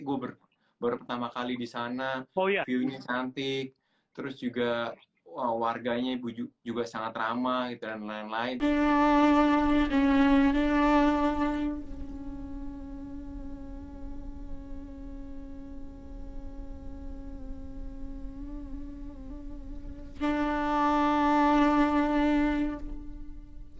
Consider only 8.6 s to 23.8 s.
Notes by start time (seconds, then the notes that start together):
8.60 D4
9.90 C#4
10.53 D4
11.81 C#4
20.20 D4